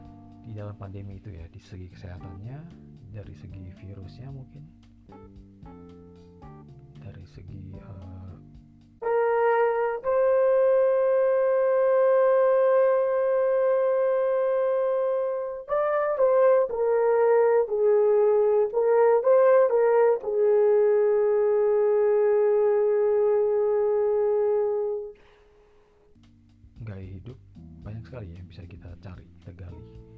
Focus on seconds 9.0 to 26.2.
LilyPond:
\new Staff \with { instrumentName = "horn" } { \time 4/4 \tempo 4 = 119 ais'2 c''2~ | c''1~ | c''1~ | c''4~ c''16 d''4 c''4 ais'8.~ |
ais'4~ ais'16 gis'2 ais'8.~ | ais'16 c''4 ais'4 gis'4.~ gis'16~ | gis'1~ | gis'1 | }